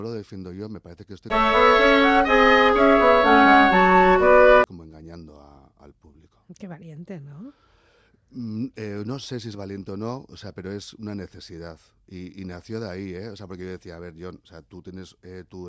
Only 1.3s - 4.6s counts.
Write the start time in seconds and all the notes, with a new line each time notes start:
1.30 A3 A4 C#5 E5
1.53 B3
1.78 C#4
2.01 F#5
2.24 C4 G#4 D#5 G#5
2.74 C#4 C#5 E5
2.99 B3
3.22 A3 C#4 F#5
3.44 G#3
3.70 F#3 F#4 A5
4.19 B3 B4 D5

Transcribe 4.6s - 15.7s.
como engañando al público. Qué valiente, ¿no? Mm, eh, no sé si es valiente o no, o sea, pero es una necesidad. Y, nació de ahí, ¿eh? O sea, porque yo decía, a ver, John, o sea, tú tienes eh, tu